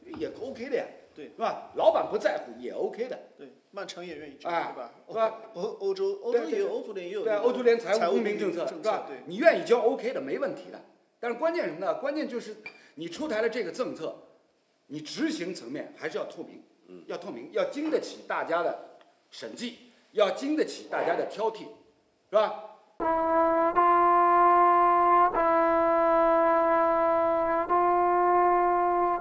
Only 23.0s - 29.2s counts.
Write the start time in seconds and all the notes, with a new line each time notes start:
23.00 E4
23.75 F4
25.35 E4
27.68 F4